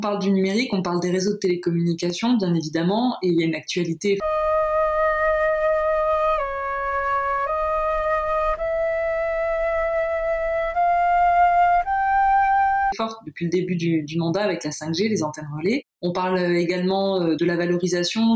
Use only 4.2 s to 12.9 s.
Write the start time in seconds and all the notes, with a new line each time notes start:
4.20 D#5
6.38 C#5
7.46 D#5
8.57 E5
10.74 F5
11.84 G5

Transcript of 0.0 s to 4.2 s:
parle du numérique, on parle des réseaux de télécommunications, bien évidemment, et il y a une actualité